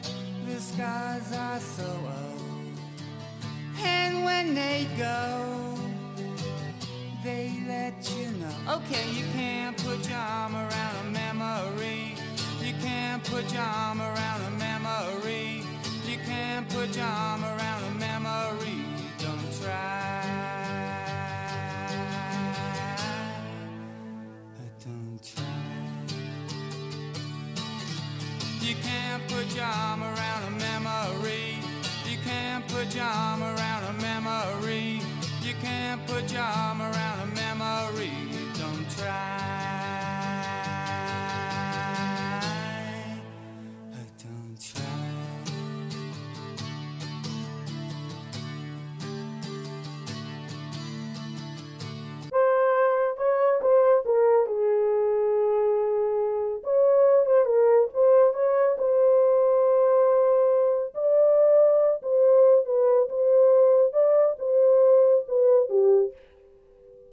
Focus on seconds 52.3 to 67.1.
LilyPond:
\new Staff \with { instrumentName = "horn" } { \time 4/4 \tempo 4 = 139 c''2 cis''4 c''4 | ais'4 gis'2.~ | gis'2 cis''4. c''8 | ais'4 c''4 cis''4 c''4~ |
c''1 | d''2~ d''8 c''4. | b'4 c''2 d''4 | c''2 b'4 g'4 | }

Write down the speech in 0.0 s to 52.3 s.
the scars are so old. And when they go, they let you know. Okay, you can't put your arm around a memory. You can't put your arm around a memory. You can't put your arm around a memory. Don't try. You can't put your arm around a memory. You can't put your arm around a memory. You can't put your arm around a memory. Don't try.